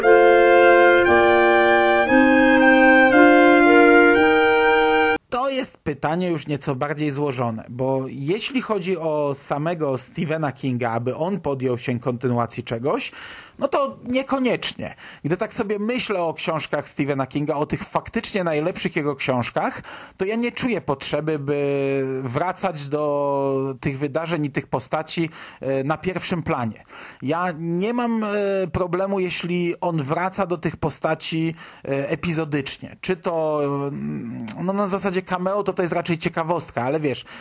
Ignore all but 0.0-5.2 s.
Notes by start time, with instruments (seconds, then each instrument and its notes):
0.00 tuba A3, clarinet F4 C5, trumpet F5
1.04 tuba A#3, clarinet D5, trumpet G5
2.05 tuba C4, clarinet D#4 C5, trumpet G#5
2.60 trumpet G5
3.10 tuba D4, clarinet F4, trumpet F5
3.65 clarinet A#4
4.14 tuba D#4, clarinet D#4, trumpet G5